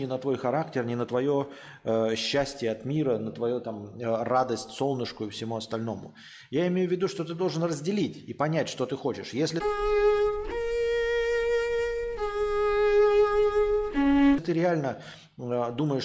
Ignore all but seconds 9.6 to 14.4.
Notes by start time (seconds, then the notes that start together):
9.60 G#4
10.50 A#4
12.17 G#4
13.94 C#4